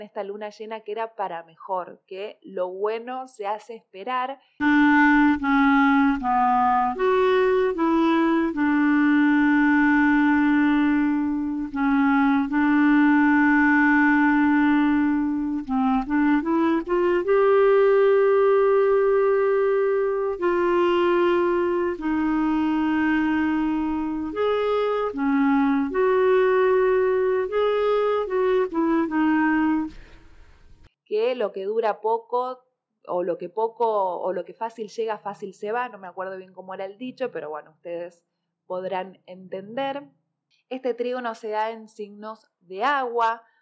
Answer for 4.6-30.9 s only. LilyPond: \new Staff \with { instrumentName = "clarinet" } { \time 4/4 \tempo 4 = 76 d'4 cis'4 b4 fis'4 | e'4 d'2.~ | d'4 cis'4 d'2~ | d'2 c'8 d'8 e'8 f'8 |
g'1 | f'2 dis'2~ | dis'4 gis'4 cis'4 fis'4~ | fis'4 gis'4 fis'8 e'8 dis'4 | }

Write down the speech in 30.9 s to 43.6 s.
que lo que dura poco o lo que poco o lo que fácil llega, fácil se va, no me acuerdo bien cómo era el dicho, pero bueno, ustedes podrán entender. Este trígono se da en signos de agua,